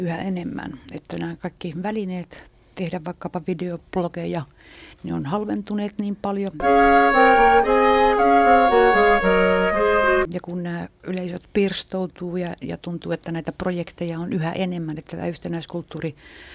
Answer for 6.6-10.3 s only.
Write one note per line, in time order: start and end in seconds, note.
6.60 7.12 C#4
6.60 7.13 G#4
6.60 7.63 C#5
6.60 7.12 F5
7.12 7.36 C4
7.12 7.62 A#4
7.12 7.65 G5
7.36 7.62 A#3
7.62 8.17 C4
7.62 8.67 G#4
7.62 8.15 D#5
7.62 8.17 G#5
8.17 8.44 C#4
8.17 9.73 C#5
8.17 8.69 F5
8.44 8.70 C4
8.68 8.93 A#3
8.68 8.91 F#4
8.68 8.94 F#5
8.91 9.19 G#3
8.91 9.17 G#4
8.91 9.21 F5
9.21 9.71 F#3
9.21 9.73 A#4
9.21 10.25 D#5
9.71 10.23 G#3
9.71 10.01 G#4
9.71 10.25 C5
10.02 10.25 F#4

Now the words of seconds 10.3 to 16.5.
ja kun nämä yleisöt pirstoutuu ja, ja tuntuu, että näitä projekteja on yhä enemmän, että tämä yhtenäiskulttuuri